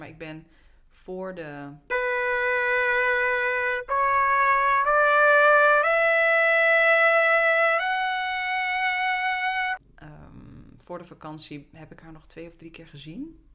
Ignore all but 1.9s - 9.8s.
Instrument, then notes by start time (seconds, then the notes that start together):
trumpet
1.90 B4
3.89 C#5
4.85 D5
5.83 E5
7.79 F#5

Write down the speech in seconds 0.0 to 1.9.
Maar ik ben voor de,